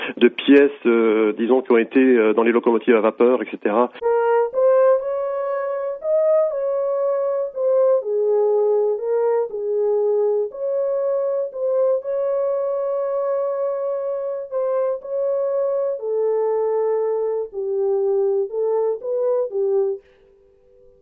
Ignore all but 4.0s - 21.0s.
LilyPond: \new Staff \with { instrumentName = "horn" } { \time 4/4 \tempo 4 = 120 ais'4 c''4 cis''2 | dis''4 cis''2 c''4 | gis'2 ais'4 gis'4~ | gis'4 cis''2 c''4 |
cis''1~ | cis''4 c''4 cis''2 | a'2. g'4~ | g'4 a'4 b'4 g'4 | }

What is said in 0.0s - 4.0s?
pièces, disons qui ont été dans les locomotives à vapeur, etc.